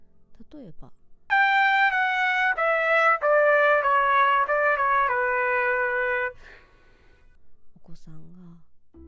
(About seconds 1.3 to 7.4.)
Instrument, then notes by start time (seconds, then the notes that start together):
trumpet
1.30 G5
1.91 F#5
2.56 E5
3.21 D5
3.82 C#5
4.47 D5
4.77 C#5
5.08 B4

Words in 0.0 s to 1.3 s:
例えば